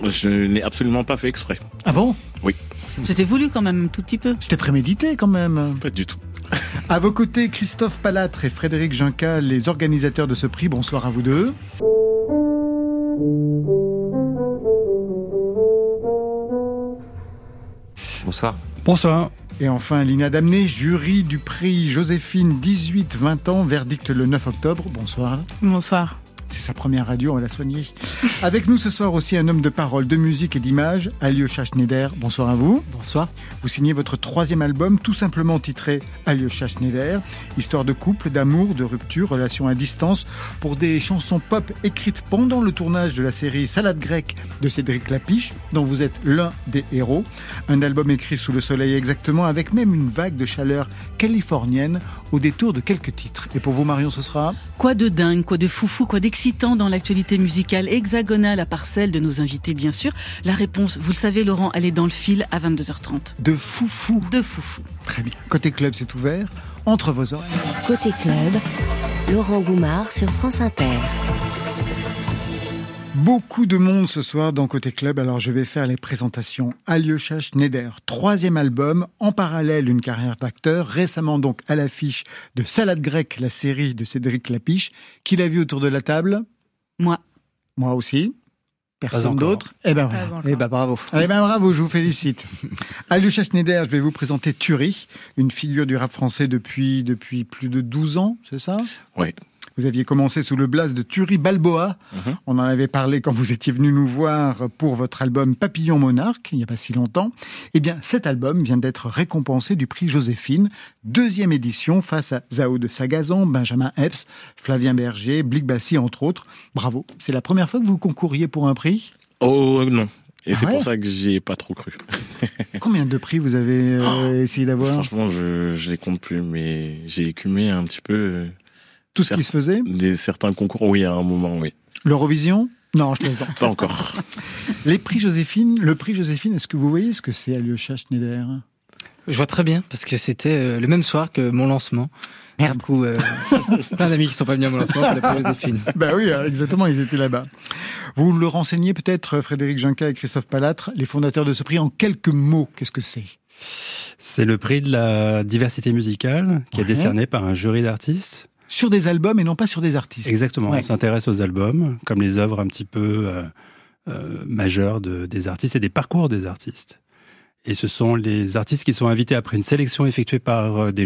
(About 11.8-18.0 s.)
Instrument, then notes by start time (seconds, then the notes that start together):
tuba
11.80 A3
12.28 D4
13.17 D3
13.66 G3
14.12 C4
14.35 B3
14.63 A3
14.85 G3
15.07 F#3
15.30 G3
15.54 A3
16.03 A#3
16.49 B3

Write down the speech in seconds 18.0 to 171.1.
Bonsoir. Bonsoir. Et enfin, Lina Damné, jury du prix Joséphine 18-20 ans, verdict le 9 octobre. Bonsoir. Bonsoir. C'est sa première radio, on l'a soigné. Avec nous ce soir aussi un homme de parole, de musique et d'image, Alyosha Schneider. Bonsoir à vous. Bonsoir. Vous signez votre troisième album, tout simplement titré Alyosha Schneider. Histoire de couple, d'amour, de rupture, relation à distance, pour des chansons pop écrites pendant le tournage de la série Salade grecque de Cédric Lapiche, dont vous êtes l'un des héros. Un album écrit sous le soleil exactement, avec même une vague de chaleur californienne au détour de quelques titres. Et pour vous, Marion, ce sera? Quoi de dingue, quoi de foufou, quoi d'excitant? Dans l'actualité musicale hexagonale à part celle de nos invités, bien sûr. La réponse, vous le savez, Laurent, elle est dans le fil à 22h30. De foufou. De foufou. Très bien. Côté club, c'est ouvert. Entre vos oreilles. Côté club, Laurent Goumard sur France Inter. Beaucoup de monde ce soir dans Côté Club, alors je vais faire les présentations. Alyosha Schneider, troisième album, en parallèle une carrière d'acteur, récemment donc à l'affiche de Salade grecque, la série de Cédric Lapiche. Qui l'a vu autour de la table? Moi. Moi aussi. Personne d'autre? Eh ben, voilà. eh ben bravo. Eh ben bravo, je vous félicite. Alyosha Schneider, je vais vous présenter Thury, une figure du rap français depuis, depuis plus de 12 ans, c'est ça? Oui. Vous aviez commencé sous le blast de Thury Balboa. Mhm. On en avait parlé quand vous étiez venu nous voir pour votre album Papillon Monarque, il n'y a pas si longtemps. Eh bien, cet album vient d'être récompensé du prix Joséphine, deuxième édition face à Zao de Sagazan, Benjamin Epps, Flavien Berger, Blick Bassi, entre autres. Bravo. C'est la première fois que vous concouriez pour un prix? Oh non. Et Ah c'est ouais? pour ça que j'y ai pas trop cru. Combien de prix vous avez euh, essayé d'avoir? Franchement, je, je les compte plus, mais j'ai écumé un petit peu euh, Tout ce qui se faisait des certains concours. Oui, à un moment, oui. L'Eurovision? Non, je plaisante. Pas encore. Les prix Joséphine, le prix Joséphine, est-ce que vous voyez ce que c'est Alyosha Schneider? Je vois très bien parce que c'était euh, le même soir que mon lancement. Merde. Du coup, euh, plein d'amis qui sont pas venus à mon lancement pour la prix Joséphine. Ben oui, exactement, ils étaient là-bas. Vous le renseignez peut-être, Frédéric Junca et Christophe Palatre, les fondateurs de ce prix, en quelques mots, qu'est-ce que c'est? C'est le prix de la diversité musicale qui Ouais. est décerné par un jury d'artistes. Sur des albums et non pas sur des artistes. Exactement. Ouais. On s'intéresse aux albums, comme les œuvres un petit peu euh, euh, majeures de, des artistes et des parcours des artistes. Et ce sont les artistes qui sont invités après une sélection effectuée par euh, des